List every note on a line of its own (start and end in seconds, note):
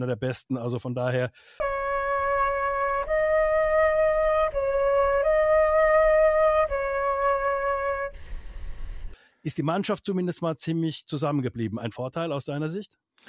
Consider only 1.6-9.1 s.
1.60 3.05 C#5
3.06 4.50 D#5
4.52 5.23 C#5
5.23 6.67 D#5
6.68 8.13 C#5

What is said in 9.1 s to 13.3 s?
ist die Mannschaft zumindest mal ziemlich zusammengeblieben. Ein Vorteil aus deiner Sicht?